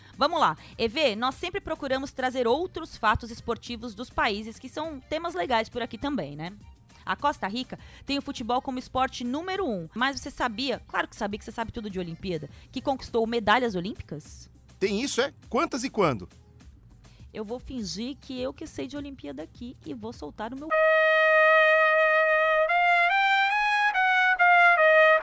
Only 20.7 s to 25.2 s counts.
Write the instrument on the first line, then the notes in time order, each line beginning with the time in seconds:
trumpet
20.70 D#5
22.68 F5
23.10 G5
23.50 G#5
23.93 F#5
24.38 F5
24.77 D#5